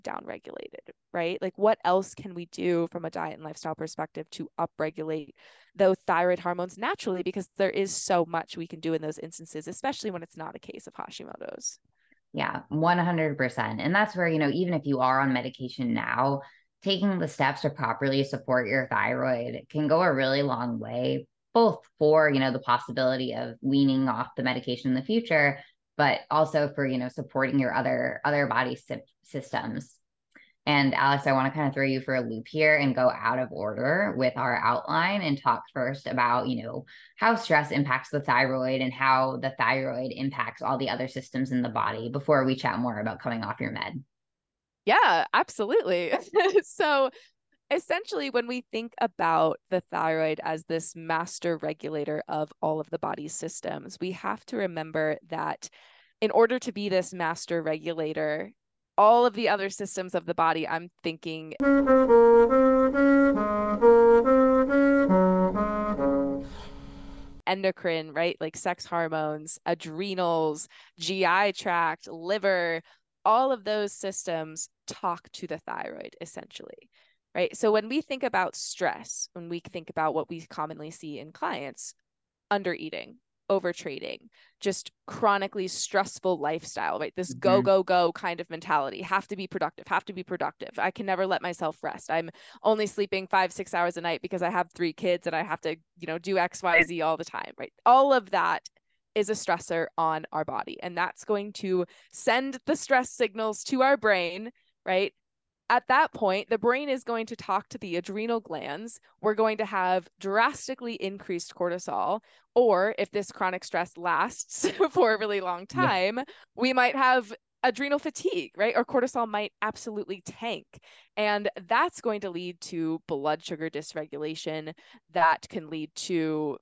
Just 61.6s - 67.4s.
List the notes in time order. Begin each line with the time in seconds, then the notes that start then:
61.60 C#4
61.85 C4
62.07 A#3
62.48 C4
62.92 C#4
63.34 G#3
63.80 A#3
64.23 C4
64.67 C#4
65.07 F#3
65.53 G#3
65.95 C#3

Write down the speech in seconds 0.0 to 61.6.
downregulated, right? Like, what else can we do from a diet and lifestyle perspective to upregulate those thyroid hormones naturally? Because there is so much we can do in those instances, especially when it's not a case of Hashimoto's. Yeah, 100%. And that's where, you know, even if you are on medication now, taking the steps to properly support your thyroid can go a really long way both for you know the possibility of weaning off the medication in the future but also for you know supporting your other other body systems. And alex i want to kind of throw you for a loop here and go out of order with our outline and talk first about you know how stress impacts the thyroid and how the thyroid impacts all the other systems in the body before we chat more about coming off your med yeah, absolutely. so essentially, when we think about the thyroid as this master regulator of all of the body's systems, we have to remember that in order to be this master regulator, all of the other systems of the body, I'm thinking